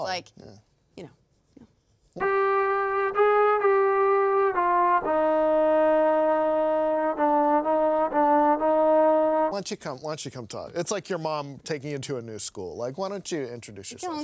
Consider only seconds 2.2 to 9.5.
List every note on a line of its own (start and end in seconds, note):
2.20 3.14 G4
3.14 3.60 G#4
3.60 4.54 G4
4.55 5.02 F4
5.04 7.16 D#4
7.16 7.63 D4
7.63 8.11 D#4
8.11 8.58 D4
8.58 9.52 D#4